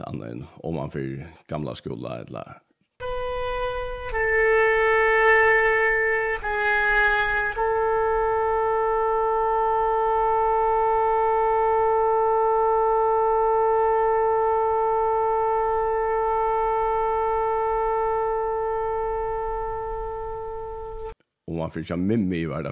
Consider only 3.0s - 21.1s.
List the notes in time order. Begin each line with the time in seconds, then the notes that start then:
3.00 B4
4.12 A4
6.42 G#4
7.56 A4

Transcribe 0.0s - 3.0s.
annet enn om han för gamla skola eller